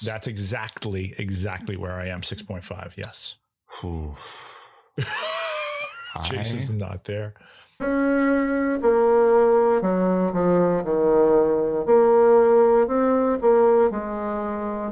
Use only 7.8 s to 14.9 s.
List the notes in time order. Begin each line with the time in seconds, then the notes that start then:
7.80 C#4
8.82 A#3
9.81 F#3
10.32 F3
10.84 D#3
11.85 A#3
12.87 C4
13.41 A#3
13.90 G#3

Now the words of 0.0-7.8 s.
That's exactly exactly where I am. Six point five. Yes. Jason's not there.